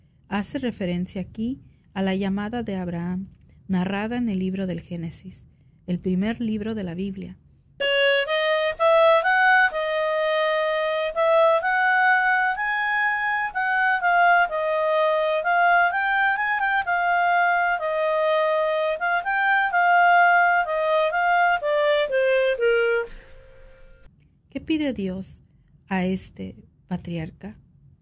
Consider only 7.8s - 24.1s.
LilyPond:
\new Staff \with { instrumentName = "clarinet" } { \time 4/4 \tempo 4 = 126 cis''4 dis''4 e''4 fis''4 | dis''2. e''4 | fis''2 gis''2 | fis''4 f''4 dis''2 |
f''4 g''4 gis''8 g''8 f''4~ | f''4 dis''2~ dis''8 f''8 | g''4 f''2 dis''4 | f''4 d''4 c''4 ais'4 | }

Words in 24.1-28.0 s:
¿Qué pide Dios a este patriarca?